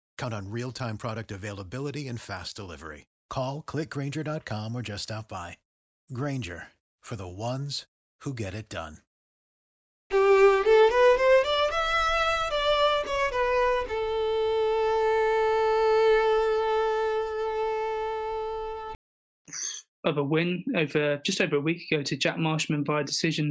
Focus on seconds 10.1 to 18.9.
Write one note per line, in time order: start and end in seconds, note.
10.11 10.64 G4
10.64 10.90 A4
10.90 11.17 B4
11.17 11.43 C5
11.44 11.70 D5
11.70 12.50 E5
12.50 13.03 D5
13.06 13.31 C#5
13.31 13.85 B4
13.88 18.95 A4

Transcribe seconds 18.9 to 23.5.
of a win over just over a week ago to Jack Marshman via decision.